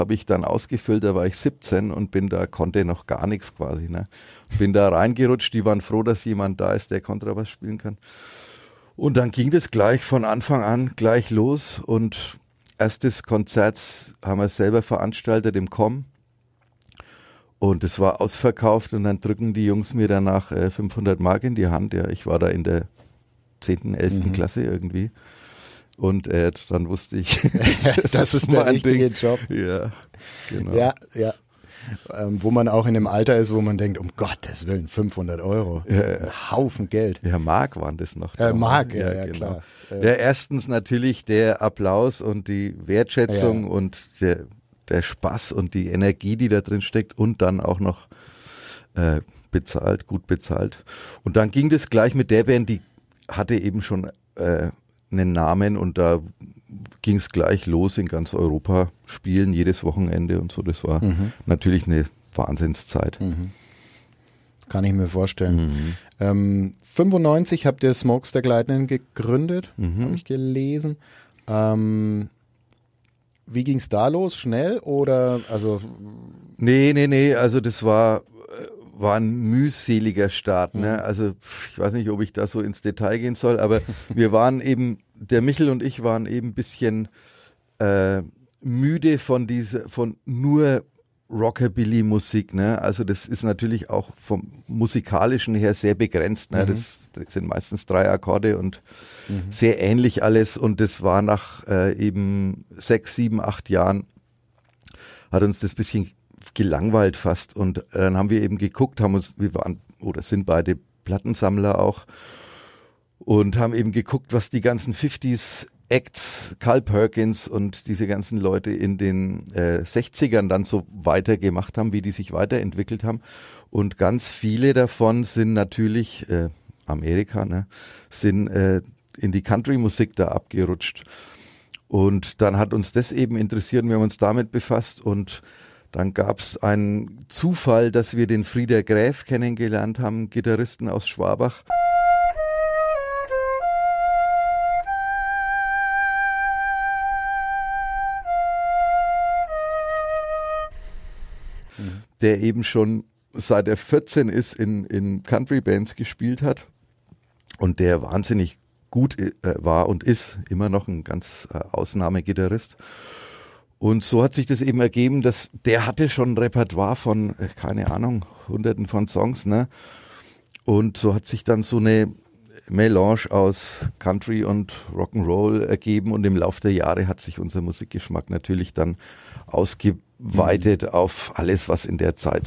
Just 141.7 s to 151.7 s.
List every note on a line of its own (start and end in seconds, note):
141.70 142.32 F5
142.35 142.95 D#5
142.95 143.25 C#5
143.29 143.60 C5
143.60 144.83 F5
144.85 148.23 G5
148.23 149.47 F5
149.47 150.71 D#5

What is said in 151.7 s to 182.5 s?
mhm. der eben schon seit er 14 ist in, in Country Bands gespielt hat und der wahnsinnig gut äh, war und ist immer noch ein ganz äh, Ausnahmegitarrist. Und so hat sich das eben ergeben, dass der hatte schon ein Repertoire von, äh, keine Ahnung, hunderten von Songs, ne? Und so hat sich dann so eine Melange aus Country und Rock'n'Roll ergeben und im Laufe der Jahre hat sich unser Musikgeschmack natürlich dann ausgeweitet mhm. auf alles, was in der Zeit